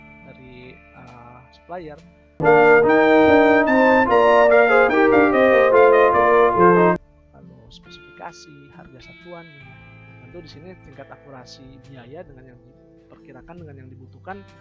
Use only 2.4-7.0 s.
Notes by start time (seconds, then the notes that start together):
2.40 A#3 D4 A#4 F5
2.82 D#4 G5
3.27 D4
3.66 C4 C5 A5
4.05 A#3 F4 D5 A#5
4.49 A#4 F5
4.69 G#4 C5
4.88 D#4 G4 A#4 G5
5.11 D4 F5
5.32 C4 C5 D#5
5.52 A#3
5.71 A3 F4 F5
5.91 D#5
6.13 A#3 A#4 D5
6.53 F3 A4 C5
6.76 D#4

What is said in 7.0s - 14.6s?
lalu spesifikasi, harga satuan, tentu di sini tingkat akurasi biaya dengan yang diperkirakan dengan yang dibutuhkan